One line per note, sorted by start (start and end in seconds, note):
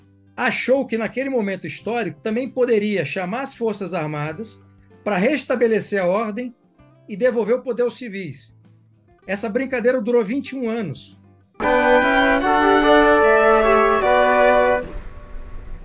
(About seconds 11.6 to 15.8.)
11.60 12.02 B3
11.60 12.02 D4
11.60 12.43 B4
11.60 12.39 G5
12.02 12.42 C#4
12.02 12.41 E4
12.39 13.21 D4
12.39 12.61 F#4
12.39 12.82 A4
12.39 13.19 F#5
12.61 12.81 G4
12.81 13.61 A4
12.81 13.62 D5
13.21 14.01 A3
13.21 14.01 E5
13.62 14.01 G4
13.62 14.02 C#5
14.01 14.82 B3
14.01 14.81 F#4
14.01 14.85 B4
14.01 14.81 D5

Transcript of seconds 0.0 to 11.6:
achou que naquele momento histórico também poderia chamar as Forças Armadas para restabelecer a ordem e devolver o poder aos civis. Essa brincadeira durou 21 anos.